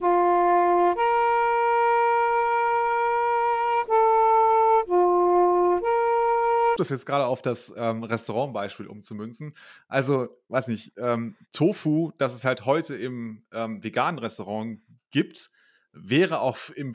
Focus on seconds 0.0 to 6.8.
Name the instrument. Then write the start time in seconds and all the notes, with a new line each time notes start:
saxophone
0.00 F4
0.95 A#4
3.87 A4
4.85 F4
5.80 A#4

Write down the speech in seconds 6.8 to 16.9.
das jetzt gerade auf das ähm, Restaurantbeispiel umzumünzen. Also, weiß nicht, ähm, Tofu, das es halt heute im ähm, veganen Restaurant gibt, wäre auch im,